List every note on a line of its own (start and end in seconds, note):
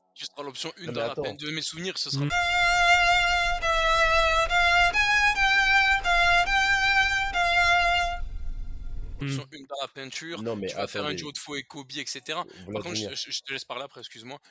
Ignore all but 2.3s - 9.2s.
2.30 3.60 F5
3.61 4.48 E5
4.49 4.92 F5
4.93 5.35 G#5
5.35 6.00 G5
6.04 6.45 F5
6.45 7.32 G5
7.32 8.19 F5